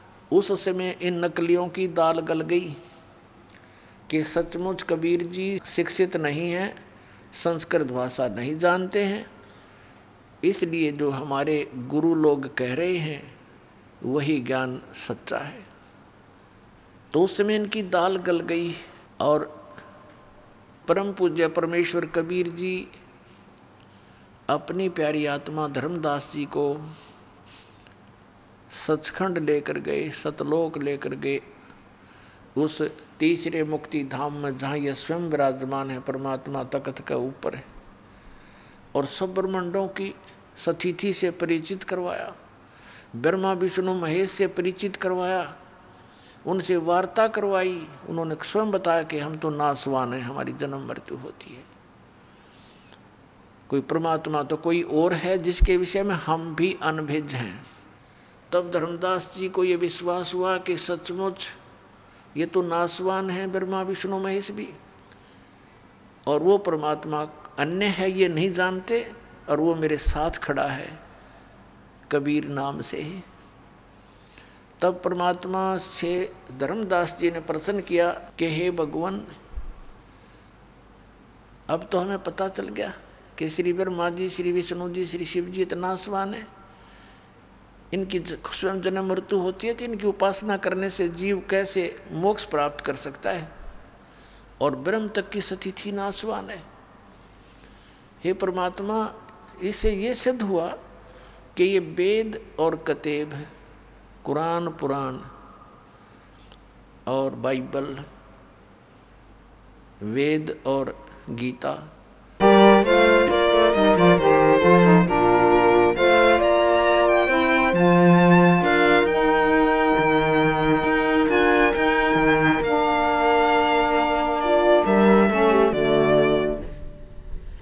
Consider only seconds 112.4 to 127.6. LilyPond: <<
  \new Staff \with { instrumentName = "violin" } { \time 4/4 \tempo 4 = 135 d''4 f''4 d''4 dis''8 d''8 | c''2 ais'2 | f''4 ais''4. g''4. | a''2 f''4 g''4~ |
g''1 | gis''4 g''2 f''4~ | f''2. d''4 | e''2 d''2 | }
  \new Staff \with { instrumentName = "horn" } { \time 4/4 ais'4 c''4 ais'2~ | ais'4 a'4 f'2 | c''4 d''2 c''4~ | c''2 ais'2~ |
ais'1~ | ais'1~ | ais'2. f'4 | ais'4 a'8 g'8 fis'2 | }
  \new Staff \with { instrumentName = "saxophone" } { \time 4/4 g'4 f'2 dis'8 f'8 | g'4 f'8 dis'8 d'2 | f'2. e'4 | f'2. dis'4~ |
dis'1 | f'4 dis'2 d'4~ | d'1~ | d'4 cis'4 a2 | }
  \new Staff \with { instrumentName = "cello" } { \time 4/4 g4 a4 ais8 a8 g8 f8 | dis4 f4 ais,2 | a4 ais2 c'4 | f2 d'4 dis'4~ |
dis'4 dis2 dis'4 | d'4 dis'4 dis4 ais4~ | ais1 | g4 a4 d2 | }
>>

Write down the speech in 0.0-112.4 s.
उस समय इन नकलियों की दाल गल गई। कि सचमुच कबीर जी शिक्षित नहीं हैं, संस्कृत भाषा नहीं जानते हैं। इसलिए जो हमारे गुरु लोग कह रहे हैं, वही ज्ञान सच्चा है। तो उस समय इनकी दाल गल गई और परम पूज्य परमेश्वर कबीर जी अपनी प्यारी आत्मा धर्मदास जी को सचखंड लेकर गए, सतलोक लेकर गए, उस तीसरे मुक्ति धाम में जहाँ यह स्वयं विराजमान है, परमात्मा तकत के ऊपर है। और सब ब्रह्मंडों की सतिथि से परिचित करवाया, ब्रह्मा, विष्णु, महेश से परिचित करवाया, उनसे वार्ता करवाई, उन्होंने स्वयं बताया कि हम तो नासवान हैं, हमारी जन्म मृत्यु होती है। कोई परमात्मा तो कोई और है जिसके विषय में हम भी अनभिज हैं। तब धर्मदास जी को ये विश्वास हुआ कि सचमुच ये तो नासवान है ब्रह्मा, विष्णु, महेश भी। और वो परमात्मा अन्य है, ये नहीं जानते, और वो मेरे साथ खड़ा है, कबीर नाम से ही। तब परमात्मा से धर्मदास जी ने प्रश्न किया कि, हे भगवान, अब तो हमें पता चल गया कि श्री ब्रह्मा जी, श्री विष्णु जी, श्री शिव जी इतना आसमान है। इनकी स्वयं जन्म मृत्यु होती है तो इनकी उपासना करने से जीव कैसे मोक्ष प्राप्त कर सकता है? और ब्रह्म तक की स्थिति नासवान है। हे परमात्मा इससे ये सिद्ध हुआ कि ये वेद और कतेब कुरान पुराण और बाइबल वेद और गीता।